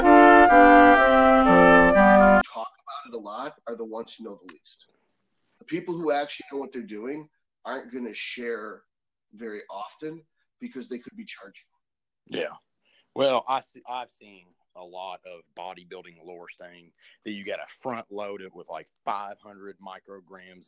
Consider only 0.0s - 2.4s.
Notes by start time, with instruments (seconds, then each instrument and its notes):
0.00 bassoon D4, clarinet F4, oboe A4, flute F5
0.48 bassoon B3, clarinet D4, oboe G4
0.95 bassoon C4, clarinet C4, flute E5
1.44 bassoon F3, oboe A4, flute D5
1.94 bassoon G3, clarinet B3, oboe G4
2.19 oboe F4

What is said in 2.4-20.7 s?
talk about it a lot are the ones who know the least. The people who actually know what they're doing aren't going to share very often because they could be charging. Yeah. Well, I see, I've seen a lot of bodybuilding lore saying that you got to front load it with like 500 micrograms